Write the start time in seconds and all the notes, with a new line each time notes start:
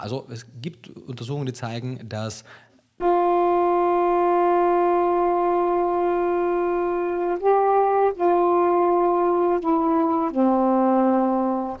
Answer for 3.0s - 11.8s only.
3.00 F4
7.39 G4
8.14 F4
9.60 E4
10.30 C4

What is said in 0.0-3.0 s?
Also es gibt Untersuchungen, die zeigen, dass